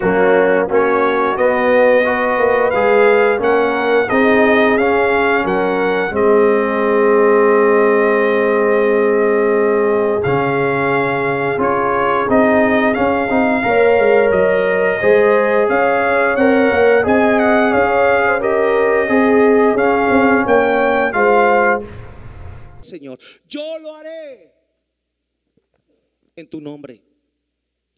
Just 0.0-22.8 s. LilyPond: <<
  \new Staff \with { instrumentName = "trumpet" } { \time 4/4 \tempo 4 = 88 fis'4 cis''4 dis''2 | f''4 fis''4 dis''4 f''4 | fis''4 dis''2.~ | dis''2. f''4~ |
f''4 cis''4 dis''4 f''4~ | f''4 dis''2 f''4 | fis''4 gis''8 fis''8 f''4 dis''4~ | dis''4 f''4 g''4 f''4 | }
  \new Staff \with { instrumentName = "horn" } { \time 4/4 cis'4 fis'2 b'4~ | b'4 ais'4 gis'2 | ais'4 gis'2.~ | gis'1~ |
gis'1 | cis''2 c''4 cis''4~ | cis''4 dis''4 cis''8. c''16 ais'4 | gis'2 cis''4 c''4 | }
  \new Staff \with { instrumentName = "trombone" } { \time 4/4 ais4 cis'4 b4 fis'4 | gis'4 cis'4 dis'4 cis'4~ | cis'4 c'2.~ | c'2. cis'4~ |
cis'4 f'4 dis'4 cis'8 dis'8 | ais'2 gis'2 | ais'4 gis'2 g'4 | gis'4 cis'2 f'4 | }
  \new Staff \with { instrumentName = "tuba" } { \time 4/4 fis4 ais4 b4. ais8 | gis4 ais4 c'4 cis'4 | fis4 gis2.~ | gis2. cis4~ |
cis4 cis'4 c'4 cis'8 c'8 | ais8 gis8 fis4 gis4 cis'4 | c'8 ais8 c'4 cis'2 | c'4 cis'8 c'8 ais4 gis4 | }
>>